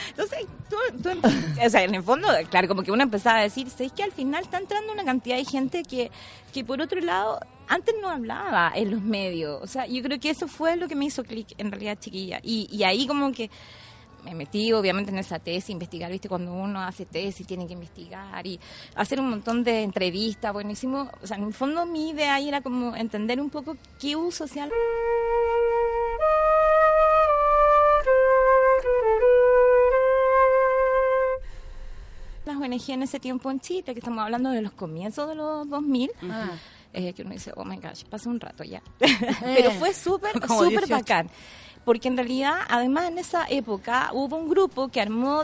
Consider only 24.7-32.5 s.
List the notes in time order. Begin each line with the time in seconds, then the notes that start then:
24.70 A#4
26.18 D#5
27.27 D5
28.05 C5
28.83 B4
29.01 A4
29.19 B4
29.90 C5